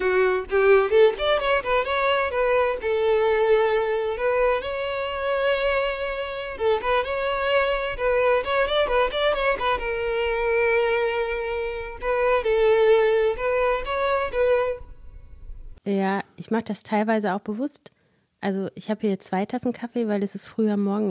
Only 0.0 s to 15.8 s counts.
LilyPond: \new Staff \with { instrumentName = "violin" } { \time 4/4 \tempo 4 = 130 fis'4 g'4 a'8 d''8 cis''8 b'8 | cis''4 b'4 a'2~ | a'4 b'4 cis''2~ | cis''2~ cis''16 a'8 b'8 cis''8.~ |
cis''4~ cis''16 b'4 cis''8 d''8 b'8 d''16~ | d''16 cis''8 b'8 ais'2~ ais'8.~ | ais'2 b'4 a'4~ | a'4 b'4 cis''4 b'4 | }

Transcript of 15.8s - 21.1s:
Ja, ich mache das teilweise auch bewusst. Also ich habe hier zwei Tassen Kaffee, weil es ist früh am Morgen.